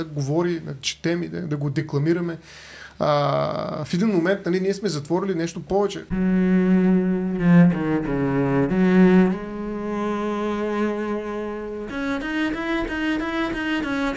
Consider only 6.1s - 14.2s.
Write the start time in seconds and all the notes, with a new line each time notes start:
6.11 F#3
7.39 F3
7.73 D#3
8.06 C#3
8.69 F#3
9.31 G#3
11.90 C#4
12.21 D#4
12.53 E4
12.87 D#4
13.20 E4
13.53 D#4
13.83 C#4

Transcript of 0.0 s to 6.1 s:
да говори, да четем и да, да го декламираме. А, в един момент нали, ние сме затворили нещо повече.